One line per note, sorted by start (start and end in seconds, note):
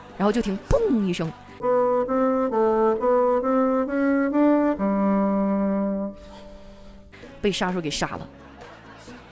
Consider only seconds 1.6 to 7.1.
1.60 2.05 B3
2.07 2.50 C4
2.50 2.95 A3
2.99 3.41 B3
3.41 3.86 C4
3.86 4.31 C#4
4.31 4.75 D4
4.78 6.12 G3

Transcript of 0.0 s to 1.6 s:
然后就听砰一声，